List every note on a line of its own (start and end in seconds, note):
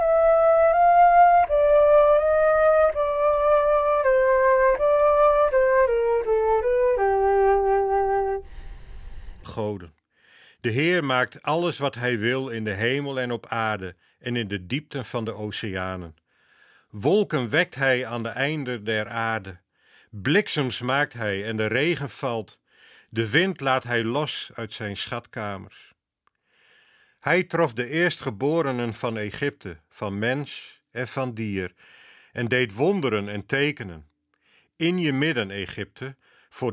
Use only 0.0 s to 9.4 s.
0.00 0.73 E5
0.73 1.46 F5
1.48 2.18 D5
2.18 2.91 D#5
2.94 4.03 D5
4.03 4.77 C5
4.78 5.51 D5
5.51 5.86 C5
5.86 6.23 A#4
6.25 6.61 A4
6.61 6.97 B4
6.97 8.43 G4